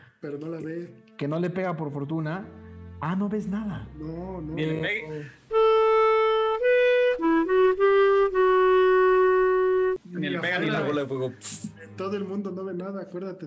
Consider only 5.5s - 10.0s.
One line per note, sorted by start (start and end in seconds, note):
5.50 6.60 A4
6.60 7.16 B4
7.19 7.45 E4
7.45 7.73 F#4
7.77 8.31 G4
8.31 9.96 F#4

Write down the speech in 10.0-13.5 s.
ni le pega ni la bola. de fuego. Todo el mundo no ve nada, acuérdate,